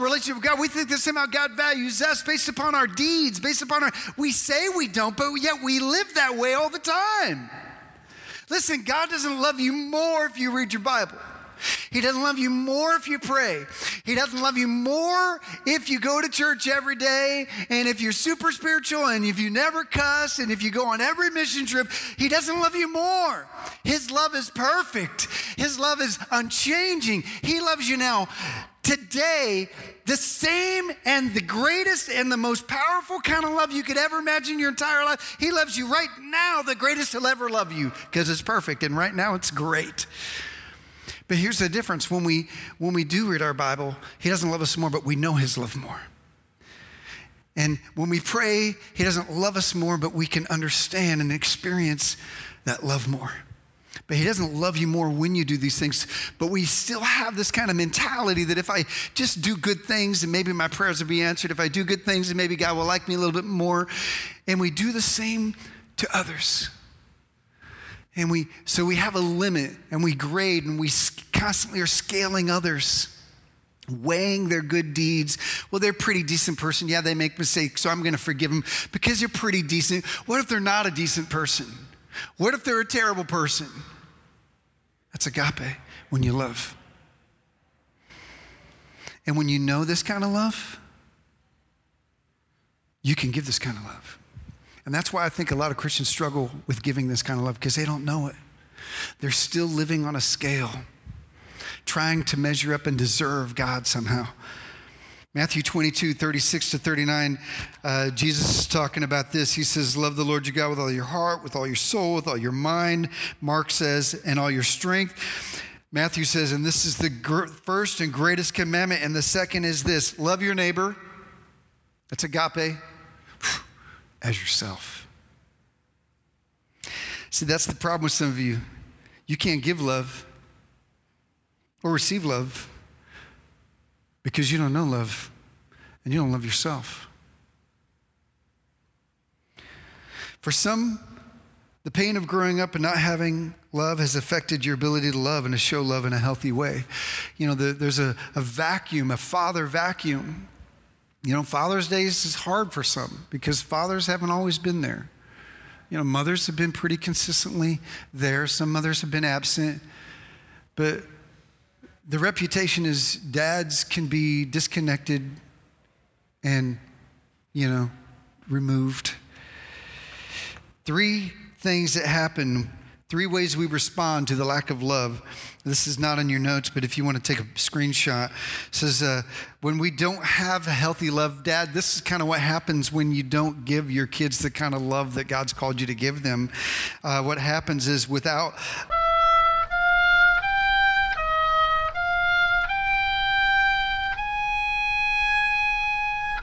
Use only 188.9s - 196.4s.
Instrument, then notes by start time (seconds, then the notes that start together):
oboe
188.90 E5
189.70 F5
190.42 G5
191.16 D#5
191.94 F5
192.68 G5
194.16 G#5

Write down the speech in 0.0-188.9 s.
relationship with God. We think the same how God values us based upon our deeds, based upon our, we say we don't, but yet we live that way all the time. Listen, God doesn't love you more if you read your Bible. He doesn't love you more if you pray. He doesn't love you more if you go to church every day and if you're super spiritual and if you never cuss and if you go on every mission trip. He doesn't love you more. His love is perfect, His love is unchanging. He loves you now. Today, the same and the greatest and the most powerful kind of love you could ever imagine your entire life. He loves you right now, the greatest he'll ever love you because it's perfect. And right now, it's great. But here's the difference when we, when we do read our Bible, He doesn't love us more, but we know His love more. And when we pray, He doesn't love us more, but we can understand and experience that love more. But He doesn't love you more when you do these things. But we still have this kind of mentality that if I just do good things, and maybe my prayers will be answered. If I do good things, and maybe God will like me a little bit more. And we do the same to others. And we, so we have a limit and we grade and we constantly are scaling others, weighing their good deeds. Well, they're a pretty decent person. Yeah, they make mistakes, so I'm going to forgive them because they're pretty decent. What if they're not a decent person? What if they're a terrible person? That's agape when you love. And when you know this kind of love, you can give this kind of love. And that's why I think a lot of Christians struggle with giving this kind of love because they don't know it. They're still living on a scale, trying to measure up and deserve God somehow. Matthew 22, 36 to 39, uh, Jesus is talking about this. He says, Love the Lord your God with all your heart, with all your soul, with all your mind. Mark says, and all your strength. Matthew says, and this is the gr- first and greatest commandment. And the second is this love your neighbor. That's agape as yourself. See, that's the problem with some of you. You can't give love or receive love because you don't know love and you don't love yourself. For some, the pain of growing up and not having love has affected your ability to love and to show love in a healthy way. You know, the, there's a, a vacuum, a father vacuum you know, Father's Day is hard for some because fathers haven't always been there. You know, mothers have been pretty consistently there, some mothers have been absent. But the reputation is dads can be disconnected and, you know, removed. Three things that happen Three ways we respond to the lack of love. This is not in your notes, but if you want to take a screenshot, it says, uh, when we don't have a healthy love, Dad, this is kind of what happens when you don't give your kids the kind of love that God's called you to give them. Uh, what happens is without